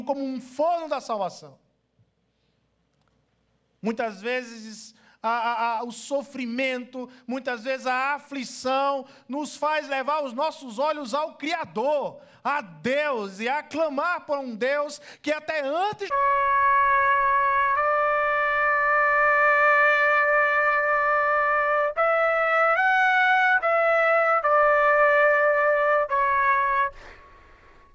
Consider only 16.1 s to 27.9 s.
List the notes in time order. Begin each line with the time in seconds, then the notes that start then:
16.10 C#5
17.76 D5
21.96 E5
22.76 F#5
23.62 E5
24.43 D5
26.08 C#5